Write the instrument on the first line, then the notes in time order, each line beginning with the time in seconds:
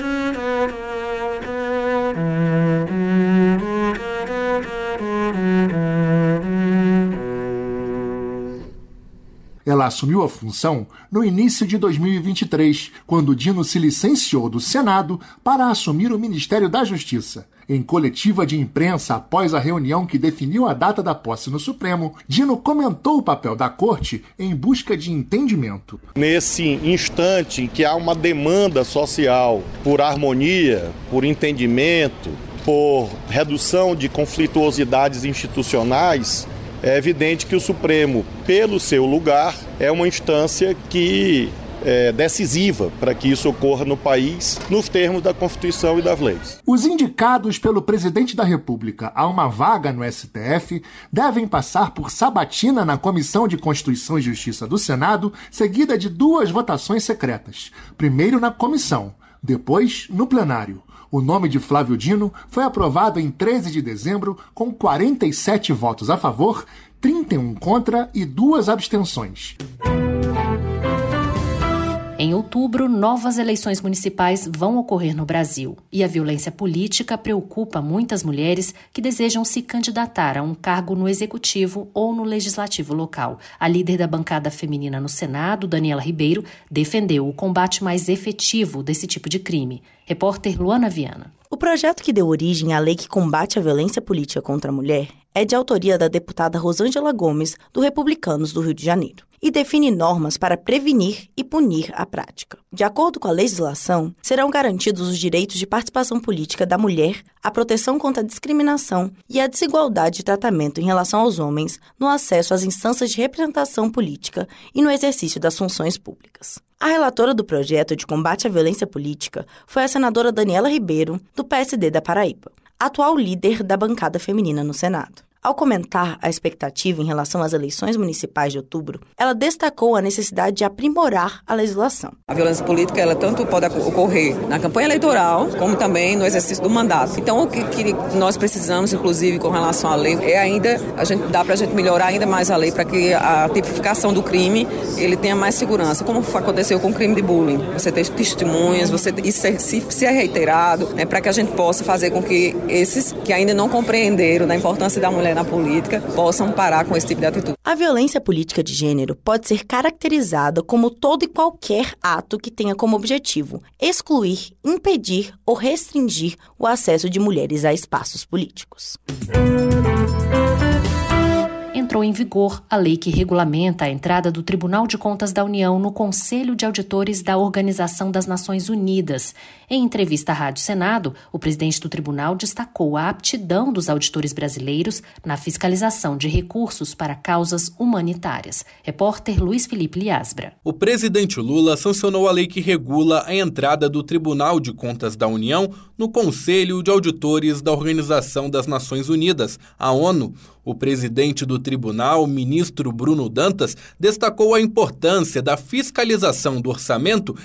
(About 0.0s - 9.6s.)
cello
0.00 C#4
0.34 B3
0.69 A#3
1.44 B3
2.15 E3
2.89 F#3
3.59 G#3
3.96 A#3
4.27 B3
4.64 A#3
4.99 G#3
5.33 F#3
5.71 E3
6.41 F#3
7.16 B2